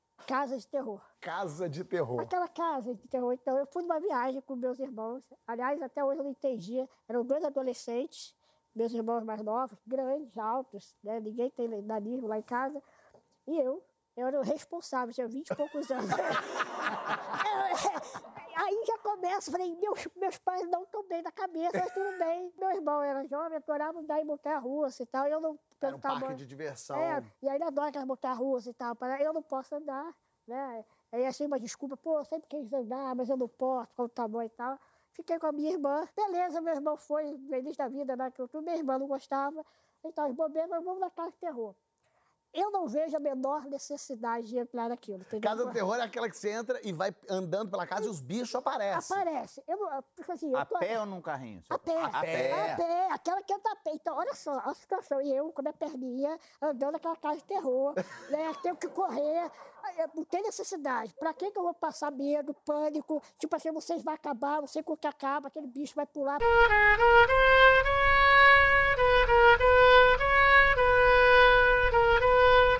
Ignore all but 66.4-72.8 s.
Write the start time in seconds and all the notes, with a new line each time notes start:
66.40 A#4
66.68 G#4
66.98 A#4
67.27 C5
67.84 C#5
68.97 B4
69.27 A#4
69.59 B4
70.19 C#5
70.76 B4
71.91 A#4
72.20 B4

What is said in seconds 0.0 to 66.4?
casa de terror. Casa de terror. Aquela casa de terror. Então, eu fui numa viagem com meus irmãos. Aliás, até hoje eu não entendia. Eram dois adolescentes, meus irmãos mais novos, grandes, altos, né? Ninguém tem nanismo lá em casa. E eu, eu era o responsável, tinha 20 e poucos anos. Aí já começa, falei, meus, meus pais não estão bem da cabeça, mas tudo bem. Meu irmão era jovem, adorava dar em montanha-russa e tal. e Eu não, Era um parque tamanho- de diversão. É, e ainda adora aquelas montanhas russas e tal. para- Eu não posso andar, né? Aí achei uma desculpa, pô, eu sempre quis andar, mas eu não posso, com o tamanho e tal. Fiquei com a minha irmã. Beleza, meu irmão foi início da vida, né? Que eu, minha irmã não gostava. Então, os bobeiros, nós vamos na casa de terror. Eu não vejo a menor necessidade de entrar naquilo. Entendeu? Casa do Terror é aquela que você entra e vai andando pela casa e os bichos aparecem. Aparece. Eu, tipo assim, eu A tô- pé ou num carrinho? A pé. A pé. A pé. Aquela que entra a pé. Então, olha só a situação. E eu, com a minha perninha, andando naquela casa de terror, né? Tenho que correr. Aí, Não tem necessidade. Pra que que eu vou passar medo, pânico? Tipo assim, vocês vão acabar, não sei o que acaba, aquele bicho vai pular.